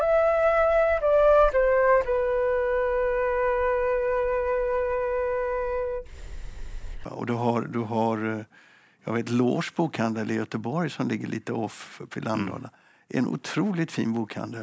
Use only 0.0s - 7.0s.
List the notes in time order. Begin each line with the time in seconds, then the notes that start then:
0.00 E5
1.01 D5
1.52 C5
2.05 B4